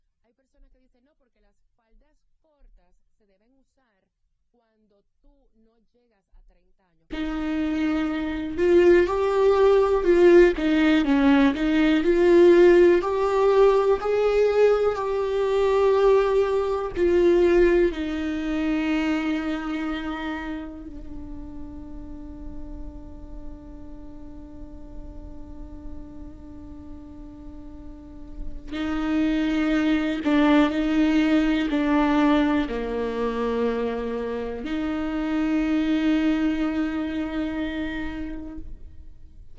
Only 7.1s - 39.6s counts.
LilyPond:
\new Staff \with { instrumentName = "viola" } { \time 4/4 \tempo 4 = 61 dis'4. f'8 g'4 f'8 dis'8 | cis'8 dis'8 f'4 g'4 gis'4 | g'2 f'4 dis'4~ | dis'2 d'2~ |
d'1~ | d'2 dis'4. d'8 | dis'4 d'4 ais2 | dis'1 | }